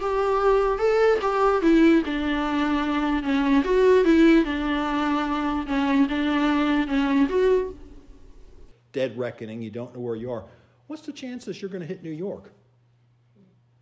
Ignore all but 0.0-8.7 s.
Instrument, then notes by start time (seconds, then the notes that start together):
viola
0.00 G4
0.78 A4
1.21 G4
1.62 E4
2.05 D4
3.22 C#4
3.64 F#4
4.04 E4
4.44 D4
5.66 C#4
6.09 D4
6.87 C#4
7.29 F#4